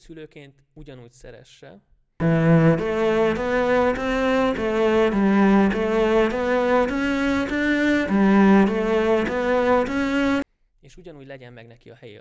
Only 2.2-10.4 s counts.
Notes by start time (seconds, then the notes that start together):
2.20 E3
2.78 A3
3.36 B3
3.96 C4
4.57 A3
5.12 G3
5.73 A3
6.31 B3
6.88 C#4
7.49 D4
8.09 G3
8.67 A3
9.27 B3
9.87 C#4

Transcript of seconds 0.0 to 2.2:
szülőként ugyanúgy szeresse,